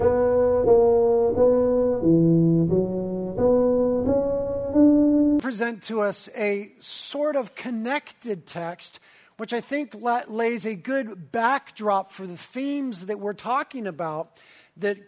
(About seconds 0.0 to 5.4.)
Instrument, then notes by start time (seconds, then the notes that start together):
tuba
0.00 B3
0.66 A#3
1.35 B3
2.01 E3
2.69 F#3
3.37 B3
4.06 C#4
4.73 D4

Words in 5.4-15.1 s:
present to us a sort of connected text, which I think lays a good backdrop for the themes that we're talking about that